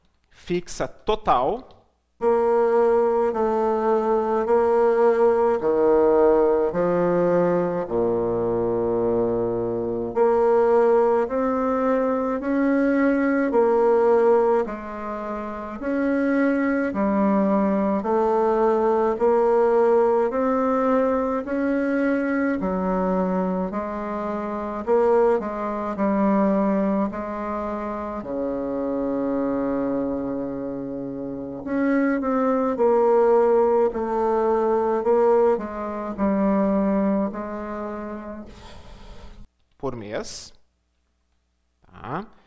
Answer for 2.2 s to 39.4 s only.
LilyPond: \new Staff \with { instrumentName = "bassoon" } { \time 4/4 \tempo 4 = 53 ais4 a4 ais4 dis4 | f4 ais,2 ais4 | c'4 cis'4 ais4 gis4 | cis'4 g4 a4 ais4 |
c'4 cis'4 fis4 gis4 | ais8 gis8 g4 gis4 cis4~ | cis2 cis'8 c'8 ais4 | a4 ais8 gis8 g4 gis4 | }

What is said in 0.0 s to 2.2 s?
fixa total